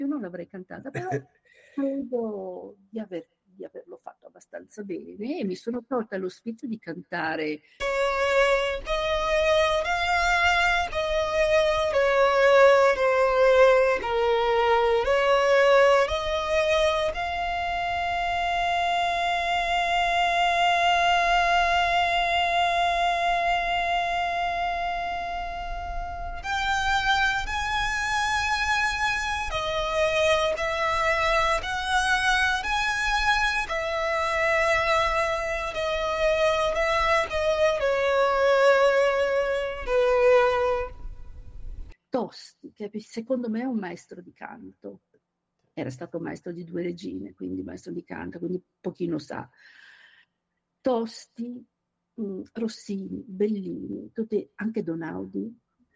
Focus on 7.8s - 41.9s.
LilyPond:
\new Staff \with { instrumentName = "violin" } { \time 4/4 \tempo 4 = 58 cis''4 dis''4 f''4 dis''4 | cis''4 c''4 ais'4 cis''4 | dis''4 f''2.~ | f''1~ |
f''2 g''4 gis''4~ | gis''4 dis''4 e''4 fis''4 | gis''4 e''2 dis''4 | e''8 dis''8 cis''2 b'4 | }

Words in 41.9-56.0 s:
Tosti, che secondo me è un maestro di canto. Era stato maestro di due regine, quindi maestro di canto, quindi pochino sa. Tosti, mm, Rossini, Bellini, tutti, anche Donaudi.